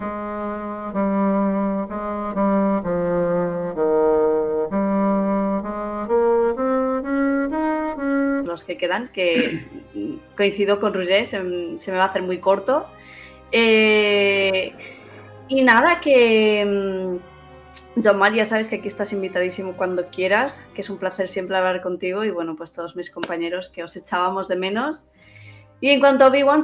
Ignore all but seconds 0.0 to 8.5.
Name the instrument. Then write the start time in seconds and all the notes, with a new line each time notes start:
bassoon
0.00 G#3
0.93 G3
1.89 G#3
2.34 G3
2.83 F3
3.75 D#3
4.70 G3
5.62 G#3
6.07 A#3
6.55 C4
7.02 C#4
7.50 D#4
7.96 C#4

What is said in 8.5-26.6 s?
los que quedan, que coincido con Roger, se, se me va a hacer muy corto. Eh, y nada, que mm, John Mar, ya sabes que aquí estás invitadísimo cuando quieras, que es un placer siempre hablar contigo y bueno, pues todos mis compañeros que os echábamos de menos. Y en cuanto a Obi-Wan,